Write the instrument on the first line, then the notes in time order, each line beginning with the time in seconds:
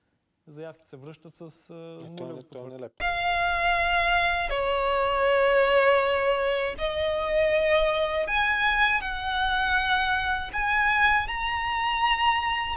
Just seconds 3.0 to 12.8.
violin
3.00 F5
4.50 C#5
6.78 D#5
8.26 G#5
9.01 F#5
10.52 G#5
11.27 A#5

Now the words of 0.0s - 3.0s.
Заявките се връщат с нулево Това е нелепо.